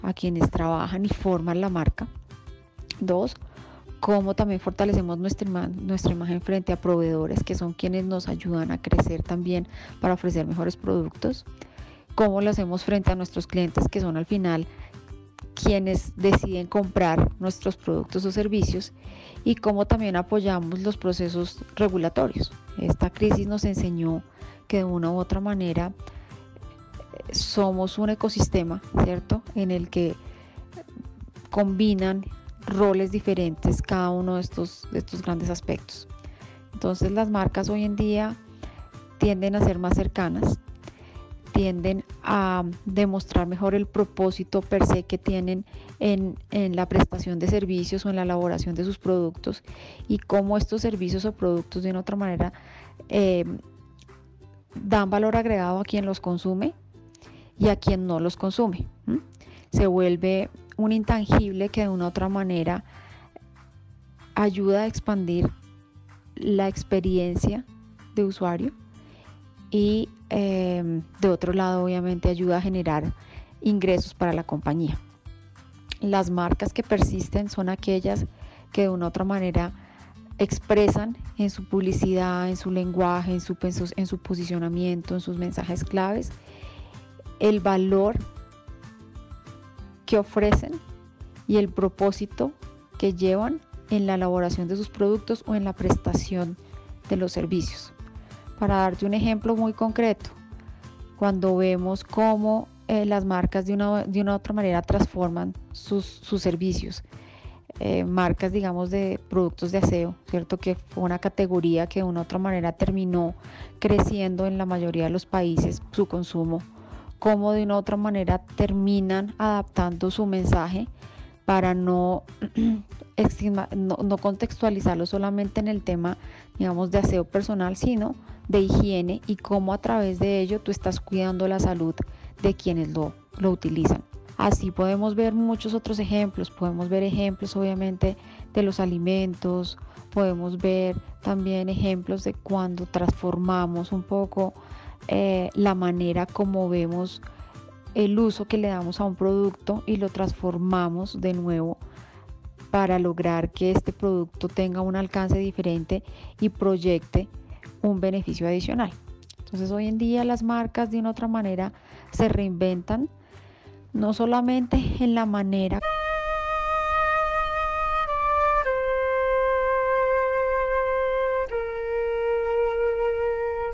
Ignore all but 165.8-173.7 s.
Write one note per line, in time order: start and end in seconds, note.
165.81 168.07 D#5
168.07 168.64 D5
168.64 171.47 C5
171.50 173.73 A#4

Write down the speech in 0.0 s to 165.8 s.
a quienes trabajan y forman la marca. Dos, cómo también fortalecemos nuestra, nuestra imagen frente a proveedores que son quienes nos ayudan a crecer también para ofrecer mejores productos, cómo lo hacemos frente a nuestros clientes que son al final quienes deciden comprar nuestros productos o servicios y cómo también apoyamos los procesos regulatorios. Esta crisis nos enseñó que de una u otra manera somos un ecosistema, ¿cierto? En el que combinan roles diferentes cada uno de estos, de estos grandes aspectos. Entonces las marcas hoy en día tienden a ser más cercanas, tienden a demostrar mejor el propósito per se que tienen en, la prestación de servicios o en la elaboración de sus productos y cómo estos servicios o productos de una otra manera eh, dan valor agregado a quien los consume y a quien no los consume. Se vuelve un intangible que de una u otra manera ayuda a expandir la experiencia de usuario y em, de otro lado obviamente ayuda a generar ingresos para la compañía. Las marcas que persisten son aquellas que de una u otra manera expresan en su publicidad, en su lenguaje, en su, en su posicionamiento, en sus mensajes claves, el valor que ofrecen y el propósito que llevan en la elaboración de sus productos o en la prestación de los servicios. Para darte un ejemplo muy concreto, cuando vemos cómo eh, las marcas de una, de una otra manera transforman sus, servicios, eh, marcas digamos de productos de aseo, ¿cierto? Que fue una categoría que de una otra manera terminó creciendo en la mayoría de los países su consumo cómo de una u otra manera terminan adaptando su mensaje para no, no, contextualizarlo solamente en el tema, digamos, de aseo personal, sino de higiene y cómo a través de ello tú estás cuidando la salud de quienes lo, lo utilizan. Así podemos ver muchos otros ejemplos, podemos ver ejemplos obviamente de los alimentos, podemos ver también ejemplos de cuando transformamos un poco eh, la manera como vemos el uso que le damos a un producto y lo transformamos de nuevo para lograr que este producto tenga un alcance diferente y proyecte un beneficio adicional. Entonces hoy en día las marcas de una otra manera se reinventan, no solamente en la manera